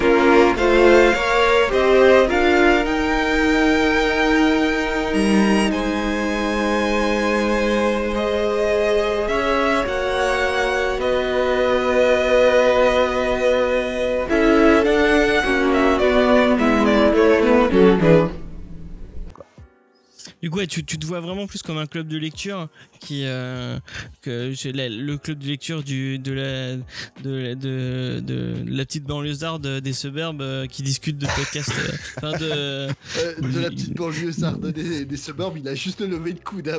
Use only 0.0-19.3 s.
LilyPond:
<<
  \new Staff \with { instrumentName = "violin" } { \time 4/4 \tempo 4 = 105 ais'4 f''2 dis''4 | f''4 g''2.~ | g''4 ais''4 gis''2~ | gis''2~ gis''16 dis''4.~ dis''16~ |
dis''16 e''4 fis''2 dis''8.~ | dis''1~ | dis''4 e''4 fis''4. e''8 | d''4 e''8 d''8 cis''8 b'8 a'8 b'8 | }
  \new Staff \with { instrumentName = "violin" } { \time 4/4 f'4 c''4 cis''4 c''4 | ais'1~ | ais'2 c''2~ | c''1~ |
c''16 cis''2. b'8.~ | b'1~ | b'4 a'2 fis'4~ | fis'4 e'2 fis'8 gis'8 | }
  \new Staff \with { instrumentName = "viola" } { \time 4/4 cis'4 f'4 ais'4 g'4 | f'4 dis'2.~ | dis'1~ | dis'2~ dis'16 gis'4.~ gis'16~ |
gis'4~ gis'16 fis'2~ fis'8.~ | fis'1~ | fis'4 e'4 d'4 cis'4 | b2 a8 b8 cis'8 d'8 | }
  \new Staff \with { instrumentName = "cello" } { \time 4/4 ais4 a4 ais4 c'4 | d'4 dis'2.~ | dis'4 g4 gis2~ | gis1~ |
gis16 cis'4 ais2 b8.~ | b1~ | b4 cis'4 d'4 ais4 | b4 gis4 a4 fis8 e8 | }
>>